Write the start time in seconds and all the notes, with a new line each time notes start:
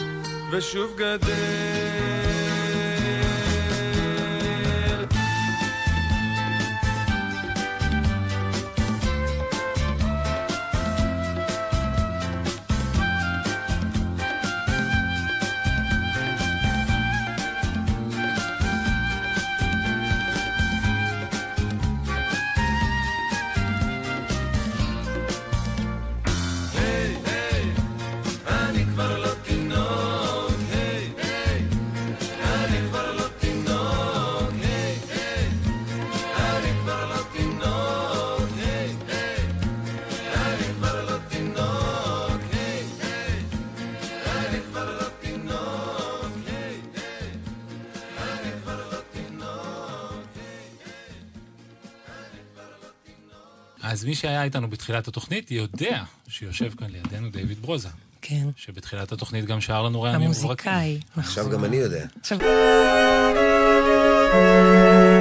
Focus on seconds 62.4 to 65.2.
62.40 C4 A4 D#5 F#5
62.88 G#4
63.35 C#4 C#5 E5
63.85 D#5
64.30 F#3 A4 E5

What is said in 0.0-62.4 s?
ושוב גדל. אז מי שהיה איתנו בתחילת התוכנית יודע שיושב כאן לידינו דיוויד ברוזה. כן. שבתחילת התוכנית גם שר לנו רעמים וברקים. המוזיקאי. עכשיו גם אני יודע. עכשיו